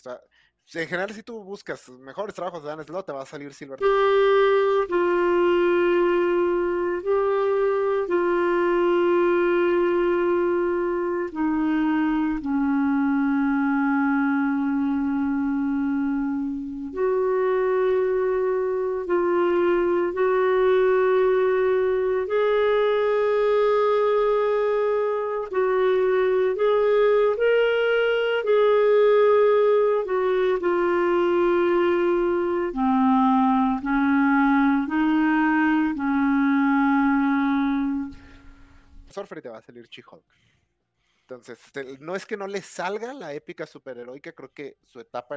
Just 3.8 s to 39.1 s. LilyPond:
\new Staff \with { instrumentName = "clarinet" } { \time 4/4 \tempo 4 = 56 g'4 f'2 g'4 | f'2. dis'4 | cis'1~ | cis'16 fis'2 f'4 fis'8.~ |
fis'4~ fis'16 gis'2~ gis'8.~ | gis'16 fis'4 gis'8. ais'4 gis'4~ | gis'8 fis'8 f'2 c'4 | cis'4 dis'4 cis'2 | }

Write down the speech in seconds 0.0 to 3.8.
en general, si tú buscas mejores trabajos de Dan Slott, te va a salir Silver